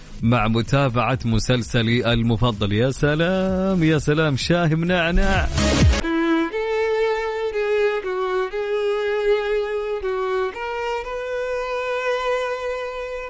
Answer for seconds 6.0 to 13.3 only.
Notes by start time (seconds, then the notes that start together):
6.02 E4
6.51 A4
7.52 G#4
8.03 F#4
8.50 G#4
10.02 F#4
10.54 A#4
11.04 B4